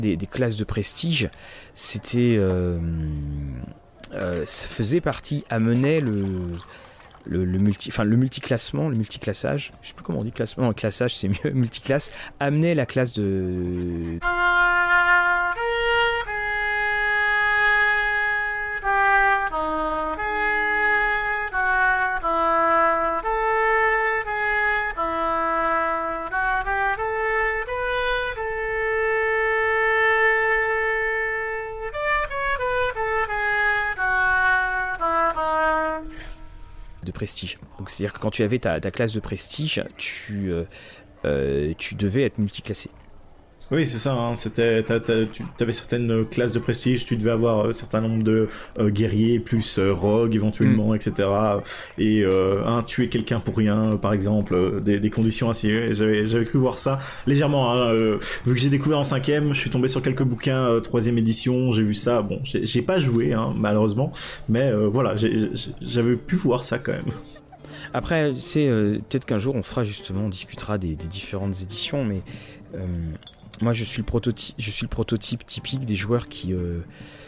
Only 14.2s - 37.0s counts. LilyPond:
\new Staff \with { instrumentName = "oboe" } { \time 4/4 \tempo 4 = 88 f'2 ais'4 gis'4~ | gis'2~ gis'8. g'4 dis'16~ | dis'8. gis'2 fis'4 e'16~ | e'4~ e'16 a'4. gis'4 e'16~ |
e'4.~ e'16 fis'8 g'8 a'4 b'16~ | b'8. a'2.~ a'16~ | a'2 d''8 cis''8 b'8 a'8 | gis'4 fis'4. e'8 dis'4 | }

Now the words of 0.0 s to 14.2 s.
des, classes de prestige, c'était, euh, euh, ça faisait partie, amenait le, le, multi, enfin le multiclassement, le multiclassage, je sais plus comment on dit classement, classage c'est mieux, multiclasse, amenait la classe de,